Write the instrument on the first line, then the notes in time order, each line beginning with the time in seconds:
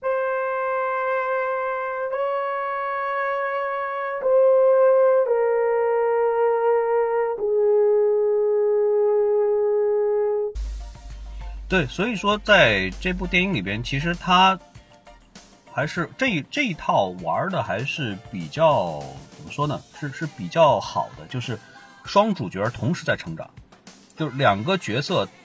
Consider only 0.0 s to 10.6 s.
horn
0.02 C5
2.11 C#5
4.22 C5
5.26 A#4
7.38 G#4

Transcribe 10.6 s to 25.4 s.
对，所以说在这部电影里边，其实他还是这这一套玩的还是比较怎么说呢？是是比较好的，就是双主角同时在成长，就是两个角色